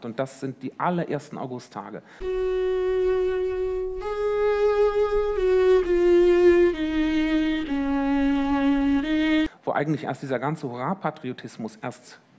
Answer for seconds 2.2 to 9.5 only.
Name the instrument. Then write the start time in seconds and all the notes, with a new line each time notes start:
viola
2.21 F#4
4.01 G#4
5.37 F#4
5.84 F4
6.73 D#4
7.68 C#4
9.03 D#4